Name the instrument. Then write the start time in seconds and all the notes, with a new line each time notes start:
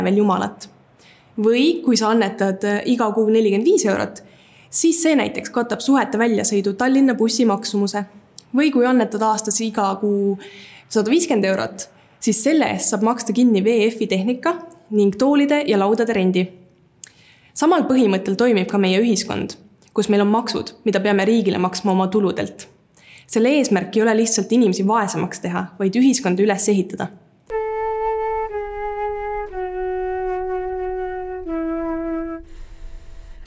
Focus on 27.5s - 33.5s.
flute
27.50 A4
28.49 G#4
29.49 F#4
31.44 E4